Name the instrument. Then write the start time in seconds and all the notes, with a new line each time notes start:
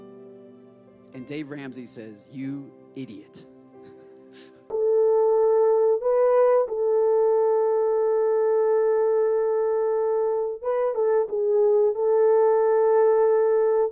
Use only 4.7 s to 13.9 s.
horn
4.70 A4
6.01 B4
6.68 A4
10.62 B4
10.94 A4
11.28 G#4
11.94 A4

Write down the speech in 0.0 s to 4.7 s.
And Dave Ramsey says, You idiot.